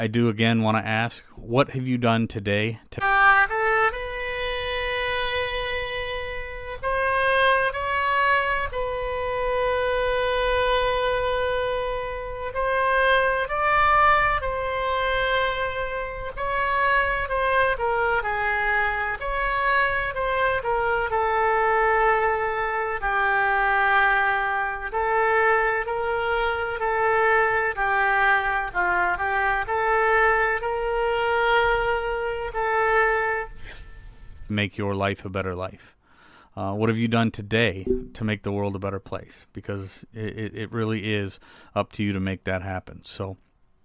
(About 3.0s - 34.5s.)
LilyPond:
\new Staff \with { instrumentName = "oboe" } { \time 4/4 \tempo 4 = 63 g'8 a'8 b'2. | c''4 cis''4 b'2~ | b'2 c''4 d''4 | c''2 cis''4 c''8 ais'8 |
gis'4 cis''4 c''8 ais'8 a'4~ | a'4 g'2 a'4 | ais'4 a'4 g'4 f'8 g'8 | a'4 ais'2 a'4 | }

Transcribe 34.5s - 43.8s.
make your life a better life? Uh, what have you done today to make the world a better place? Because it, it really is up to you to make that happen. So,